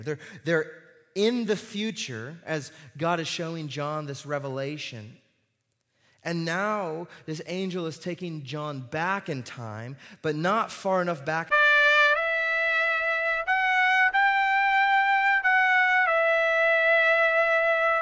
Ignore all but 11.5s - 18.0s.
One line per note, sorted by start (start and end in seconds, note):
11.50 12.15 D5
12.15 13.45 E5
13.46 14.11 F#5
14.13 15.43 G5
15.43 16.07 F#5
16.07 18.02 E5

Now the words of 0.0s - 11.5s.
There, there in the future as God is showing John this revelation. And now this angel is taking John back in time, but not far enough back